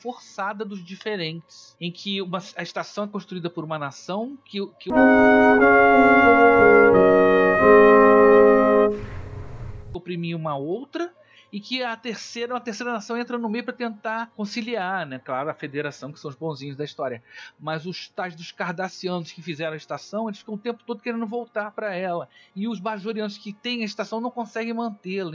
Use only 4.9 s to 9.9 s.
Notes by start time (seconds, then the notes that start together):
4.90 C4 D#4 G#4 F#5
5.59 C#4 F5
5.91 C4
6.23 A#3 A#4
6.58 G#3
6.92 F#3 D#5
7.57 G#3 C4 G#4